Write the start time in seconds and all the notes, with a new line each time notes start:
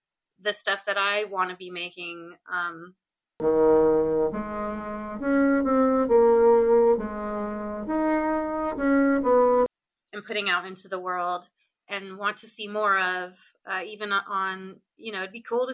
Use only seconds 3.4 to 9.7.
3.40 D#3
4.32 G#3
5.19 C#4
5.63 C4
6.08 A#3
6.97 G#3
7.86 D#4
8.76 C#4
9.22 B3